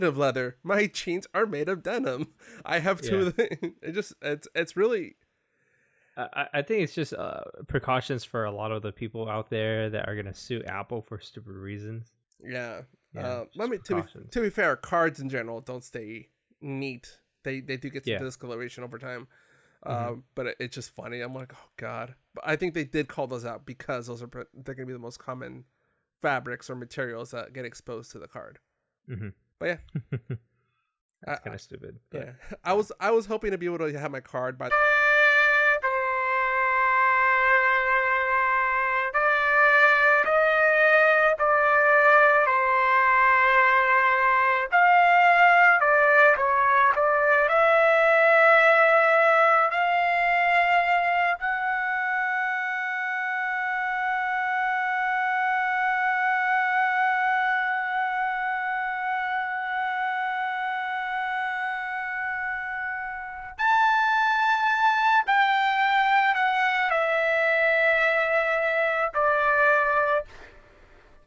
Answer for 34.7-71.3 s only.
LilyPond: \new Staff \with { instrumentName = "trumpet" } { \time 4/4 \tempo 4 = 54 d''4 c''2. | d''4 dis''4 d''4 c''4~ | c''4 f''4 d''8 cis''8 d''8 e''8~ | e''4. f''4. fis''4~ |
fis''1~ | fis''1~ | fis''2 a''4. g''8~ | g''8 fis''8 e''2 d''4 | }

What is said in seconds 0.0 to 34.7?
of leather. My jeans are made of denim. I have two Yeah. of the. It just it's it's really I, I- I think it's just uh, precautions for a lot of the people out there that are gonna sue Apple for stupid reasons. yeah. Yeah, uh, let me to be, to be fair, cards in general don't stay neat. They they do get some Yeah. Mm-hmm. discoloration over time. Um, but it, it's just funny. I'm like, oh god. But I think they did call those out because those are they're gonna be the most common fabrics or materials that get exposed to the card. hmm But yeah, I- Kind of stupid. but- Yeah, I was I was hoping to be able to have my card by